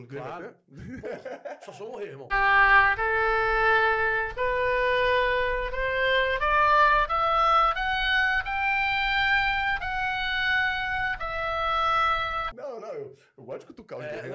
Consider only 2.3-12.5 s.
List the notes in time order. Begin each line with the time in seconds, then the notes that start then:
2.30 G4
2.97 A4
4.36 B4
5.72 C5
6.39 D5
7.08 E5
7.75 F#5
8.45 G5
9.80 F#5
11.19 E5